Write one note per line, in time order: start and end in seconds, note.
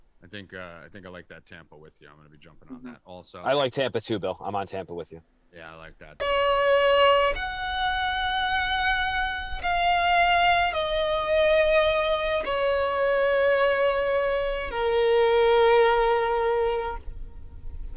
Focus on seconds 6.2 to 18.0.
6.20 7.33 C#5
7.35 9.62 F#5
9.62 10.73 F5
10.73 12.43 D#5
12.45 14.70 C#5
14.70 16.97 A#4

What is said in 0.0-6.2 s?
I think uh, I think I like that Tampa with you. I'm going to be jumping on Mhm. that also. I like Tampa too, Bill. I'm on Tampa with you. Yeah, I like that.